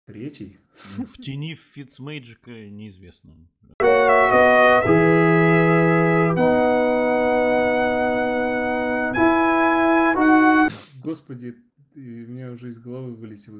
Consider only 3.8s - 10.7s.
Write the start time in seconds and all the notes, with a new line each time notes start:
3.80 A#3 F#4 C#5 F#5
4.08 E5
4.28 B3 B4 D#5
4.81 E3 G#4 E5
6.35 B3 D#4 F#5
9.13 E4 G#5
10.15 D#4 F#4 F#5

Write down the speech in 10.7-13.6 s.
Господи, у меня уже из головы вылетело.